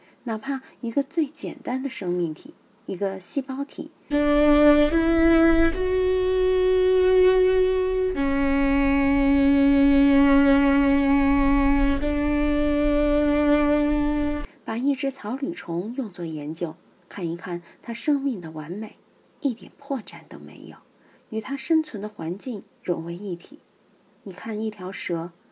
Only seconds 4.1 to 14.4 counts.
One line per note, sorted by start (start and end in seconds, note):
4.10 4.91 D4
4.91 5.72 E4
5.74 8.14 F#4
8.14 11.99 C#4
12.01 14.44 D4